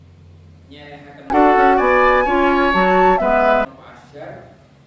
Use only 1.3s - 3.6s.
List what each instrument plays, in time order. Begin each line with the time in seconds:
1.30 bassoon D4, clarinet F#4, oboe A4, flute F#5
1.56 bassoon C#4
1.76 bassoon B3, oboe D5, flute G#5
2.25 bassoon C#4, clarinet F4, oboe C#5
2.73 bassoon F#3, clarinet F#4, flute A5
3.17 bassoon G#3, clarinet B3, oboe B4, flute E5